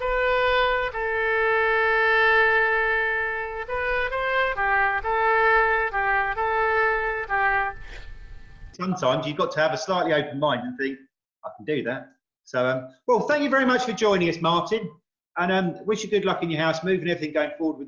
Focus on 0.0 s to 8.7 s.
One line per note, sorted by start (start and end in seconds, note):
0.00 0.91 B4
0.93 3.65 A4
3.68 4.10 B4
4.10 4.56 C5
4.56 5.01 G4
5.03 5.92 A4
5.92 6.36 G4
6.36 7.26 A4
7.28 7.74 G4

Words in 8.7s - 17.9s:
Sometimes you've got to have a slightly open mind and think, I can do that. So, um, well, thank you very much for joining us, Martin. And um, wish you good luck in your house move and everything going forward with